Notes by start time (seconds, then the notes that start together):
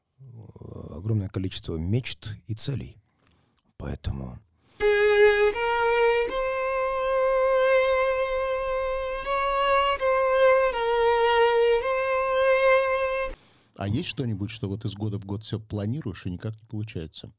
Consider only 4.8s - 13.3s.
4.80 G#4
5.53 A#4
6.29 C5
9.24 C#5
9.99 C5
10.72 A#4
11.81 C5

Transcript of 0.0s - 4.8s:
Э, Огромное количество мечт и целей. Поэтому